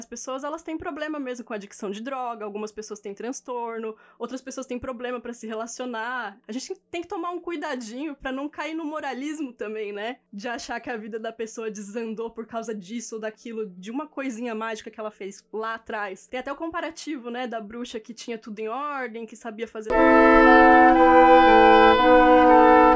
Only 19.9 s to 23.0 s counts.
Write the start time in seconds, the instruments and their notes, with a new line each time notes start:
19.90 bassoon C4, clarinet E4, oboe A4, flute E5
20.44 flute F#5
20.93 bassoon B3, oboe B4, flute G5
21.45 bassoon A3
21.96 bassoon B3, clarinet D#4, flute F#5
22.48 oboe A4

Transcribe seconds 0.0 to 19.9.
As pessoas, elas têm problema mesmo com adicção de droga, algumas pessoas têm transtorno, outras pessoas têm problema pra se relacionar. A gente tem que tomar um cuidadinho pra não cair no moralismo também, né? De achar que a vida da pessoa desandou por causa disso ou daquilo, de uma coisinha mágica que ela fez lá atrás. Tem até o comparativo, né, da bruxa que tinha tudo em ordem, que sabia fazer